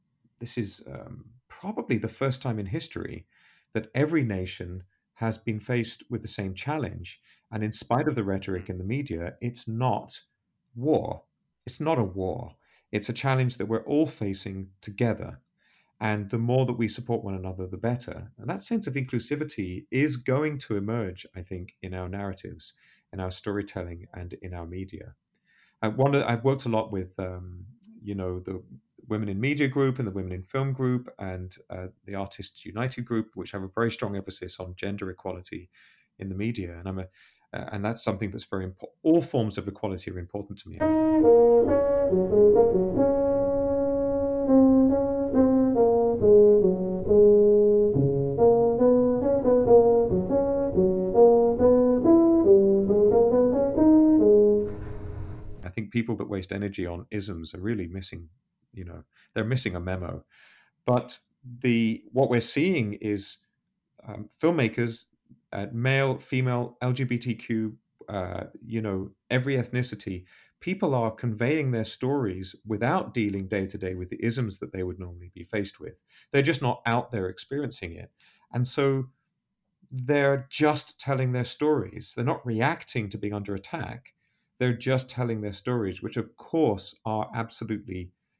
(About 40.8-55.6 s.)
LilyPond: \new Staff \with { instrumentName = "tuba" } { \time 4/4 \tempo 4 = 139 dis'4 ais4 cis'4 fis8 gis8 | ais8 fis8 cis'2.~ | cis'8 c'4 cis'4 c'4 ais8~ | ais8 gis4 fis4 gis4.~ |
gis8 cis4 ais4 b4 cis'8 | b8 ais4 fis8 cis'4 fis4 | ais4 b4 e'4 g4 | gis8 ais8 b8 cis'8 dis'4 gis4 | }